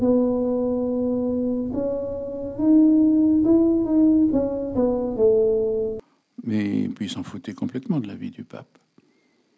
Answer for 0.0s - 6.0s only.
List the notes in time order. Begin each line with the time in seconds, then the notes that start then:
0.00 B3
1.73 C#4
2.58 D#4
3.44 E4
3.85 D#4
4.32 C#4
4.75 B3
5.16 A3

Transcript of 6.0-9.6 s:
Mais puis il s'en foutait complètement de la vie du pape.